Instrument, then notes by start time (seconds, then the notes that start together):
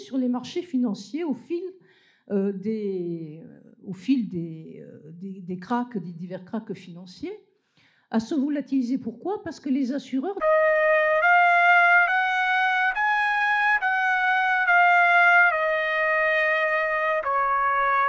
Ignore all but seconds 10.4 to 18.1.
trumpet
10.40 D#5
11.21 F5
12.07 F#5
12.94 G#5
13.81 F#5
14.66 F5
15.51 D#5
17.23 C#5